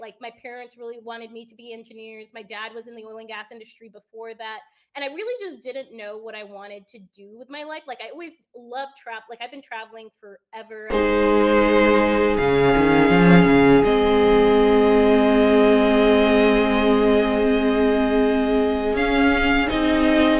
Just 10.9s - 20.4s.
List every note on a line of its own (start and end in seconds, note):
10.90 12.37 G#3
10.90 12.39 D#4
10.90 20.40 G#4
10.90 12.36 C5
12.37 12.75 C#3
12.37 13.84 C#4
12.37 13.84 F5
12.77 13.10 D#3
13.10 13.45 F3
13.45 13.81 C#3
13.84 18.93 G#3
13.84 18.97 C4
13.84 18.96 D#5
18.93 19.66 C#4
18.93 19.67 C#4
18.93 19.69 F5
19.67 20.40 C4
19.67 20.40 D#4
19.67 20.40 D#5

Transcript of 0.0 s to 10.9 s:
Like my parents really wanted me to be engineers. My dad was in the oil and gas industry before that and i really just didn't know what i wanted to do with my life. Like i always loved travel like i've been traveling forever.